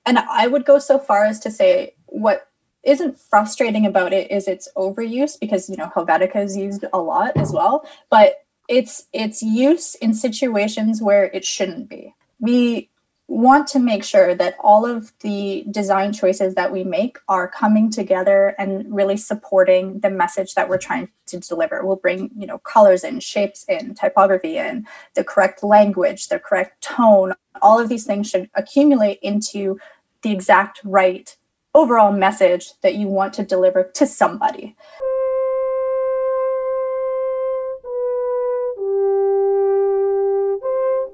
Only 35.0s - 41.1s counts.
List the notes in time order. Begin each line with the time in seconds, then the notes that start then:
35.00 C5
37.83 B4
38.76 G4
40.61 C5